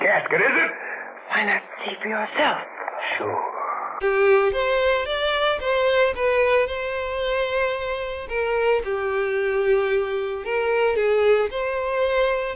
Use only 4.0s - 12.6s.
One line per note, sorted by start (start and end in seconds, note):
4.01 4.52 G4
4.52 5.05 C5
5.05 5.59 D5
5.60 6.14 C5
6.15 6.66 B4
6.66 8.27 C5
8.28 8.82 A#4
8.84 10.44 G4
10.44 10.96 A#4
10.96 11.49 G#4
11.50 12.55 C5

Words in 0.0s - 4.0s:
casket, is it? Why not see for yourself? Sure.